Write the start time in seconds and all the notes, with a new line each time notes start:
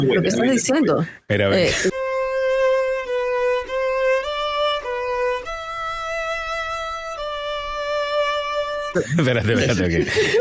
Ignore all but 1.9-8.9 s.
1.90 C5
3.06 B4
3.68 C5
4.23 D5
4.83 B4
5.45 E5
7.17 D5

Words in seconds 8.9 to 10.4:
espérate, espérate.